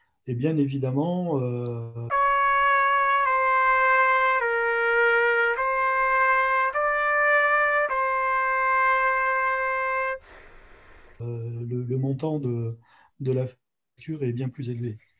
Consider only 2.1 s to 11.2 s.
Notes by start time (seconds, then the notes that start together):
2.10 C#5
3.25 C5
4.40 A#4
5.56 C5
6.73 D5
7.89 C5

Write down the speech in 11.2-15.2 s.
le, montant de, la facture est bien plus élevé.